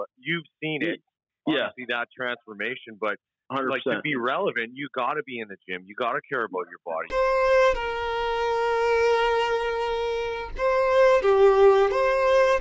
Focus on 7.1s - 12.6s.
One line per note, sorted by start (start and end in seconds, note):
7.10 7.74 C5
7.74 10.50 A#4
10.57 11.22 C5
11.22 11.91 G4
11.91 12.60 C5